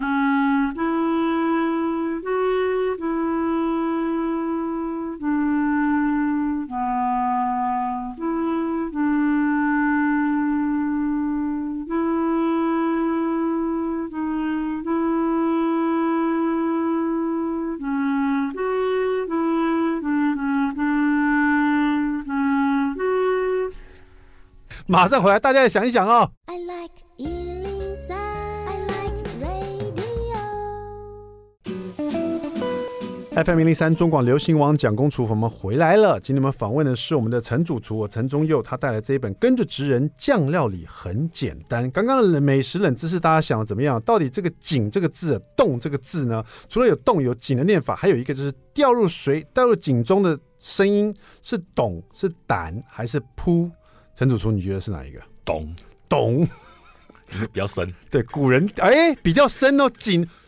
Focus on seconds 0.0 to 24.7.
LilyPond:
\new Staff \with { instrumentName = "clarinet" } { \time 4/4 \tempo 4 = 81 cis'4 e'2 fis'4 | e'2. d'4~ | d'4 b2 e'4 | d'1 |
e'2. dis'4 | e'1 | cis'4 fis'4 e'4 d'8 cis'8 | d'2 cis'4 fis'4 | }